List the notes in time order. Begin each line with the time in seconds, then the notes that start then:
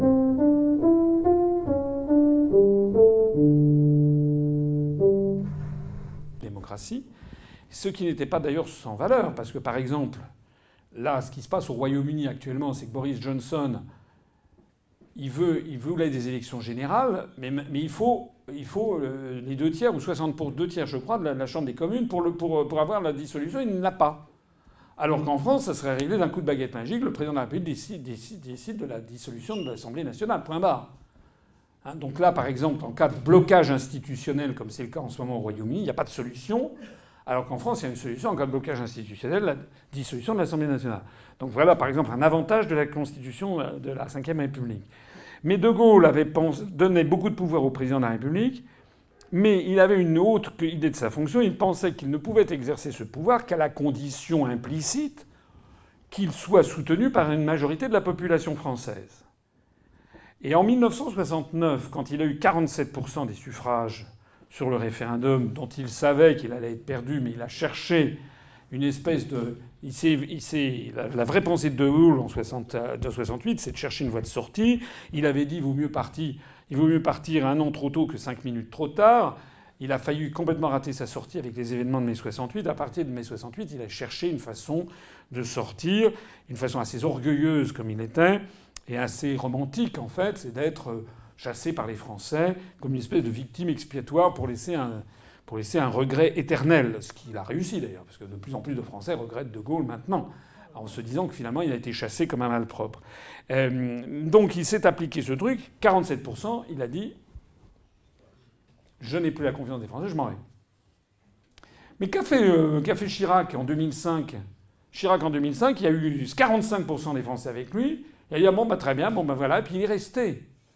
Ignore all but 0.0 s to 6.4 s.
0.00 C4
0.38 D4
0.82 E4
1.24 F4
1.66 C#4
2.07 D4
2.51 G3
2.94 A3
3.34 D3
4.99 G3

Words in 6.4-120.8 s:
démocratie, ce qui n'était pas d'ailleurs sans valeur, parce que par exemple, là, ce qui se passe au Royaume-Uni actuellement, c'est que Boris Johnson, il, veut, il voulait des élections générales, mais, mais il faut, il faut euh, les deux tiers, ou 60 pour deux tiers, je crois, de la, Chambre des communes pour, le, pour, pour avoir la dissolution. Il ne l'a pas. Alors qu'en France, ça serait réglé d'un coup de baguette magique. Le président de la République décide, décide, décide de la dissolution de l'Assemblée nationale. Point barre. Hein, donc là, par exemple, en cas de blocage institutionnel, comme c'est le cas en ce moment au Royaume-Uni, il n'y a pas de solution. Alors qu'en France, il y a une solution en cas de blocage institutionnel, la dissolution de l'Assemblée nationale. Donc voilà, par exemple, un avantage de la Constitution de la Ve République. Mais De Gaulle avait donné beaucoup de pouvoir au président de la République, mais il avait une autre idée de sa fonction. Il pensait qu'il ne pouvait exercer ce pouvoir qu'à la condition implicite qu'il soit soutenu par une majorité de la population française. Et en 1969, quand il a eu 47% des suffrages sur le référendum dont il savait qu'il allait être perdu, mais il a cherché une espèce de. Il il la, vraie pensée de De Gaulle en 68, c'est de chercher une voie de sortie. Il avait dit vaut mieux partir, il vaut mieux partir un an trop tôt que cinq minutes trop tard. Il a failli complètement rater sa sortie avec les événements de mai 68. À partir de mai 68, il a cherché une façon de sortir, une façon assez orgueilleuse comme il était, et assez romantique en fait, c'est d'être chassé par les Français comme une espèce de victime expiatoire pour laisser un, pour laisser un regret éternel. Ce qu'il a réussi d'ailleurs, parce que de plus en plus de Français regrettent De Gaulle maintenant, en se disant que finalement il a été chassé comme un malpropre. Euh, donc il s'est appliqué ce truc, 47%, il a dit Je n'ai plus la confiance des Français, je m'en vais. Mais qu'a fait, euh, fait, Chirac en 2005 Chirac en 2005, il y a eu 45% des Français avec lui. Il a dit ah bon, bah, très bien, bon, ben voilà, et puis il est resté.